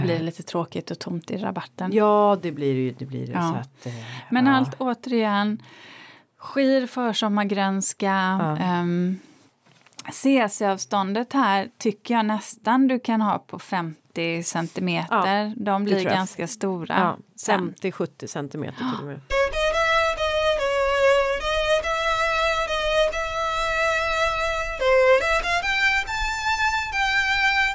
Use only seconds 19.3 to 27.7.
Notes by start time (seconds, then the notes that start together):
19.30 C#5
19.52 D#5
19.73 E5
20.17 D#5
20.58 C#5
21.39 D#5
21.83 E5
22.67 D#5
23.12 E5
24.79 C5
25.20 E5
25.43 F5
25.62 G5
26.07 A5
26.92 G5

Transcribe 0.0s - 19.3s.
blir det lite tråkigt och tomt i rabatten. Ja det blir det ju. Det blir det, ja. så att, eh, Men ja. allt återigen skir, försommargrönska. Ja. Um, CC-avståndet här tycker jag nästan du kan ha på 50 centimeter. Ja, De blir ganska stora. Ja, 50-70 centimeter till och med.